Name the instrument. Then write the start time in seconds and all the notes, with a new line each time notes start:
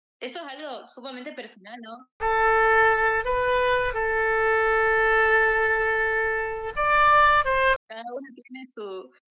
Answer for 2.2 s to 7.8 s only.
oboe
2.20 A4
3.25 B4
3.93 A4
6.75 D5
7.45 C5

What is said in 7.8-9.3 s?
Cada uno tiene su,